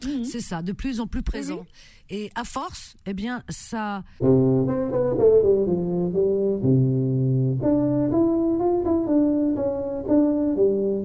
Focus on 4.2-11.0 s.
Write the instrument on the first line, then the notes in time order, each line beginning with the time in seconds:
tuba
4.21 C3
4.67 C4
4.91 B3
5.18 A3
5.42 G3
5.66 F3
6.13 G3
6.62 C3
7.62 D4
8.11 E4
8.59 F4
8.85 E4
9.06 D4
9.56 C#4
10.08 D4
10.56 G3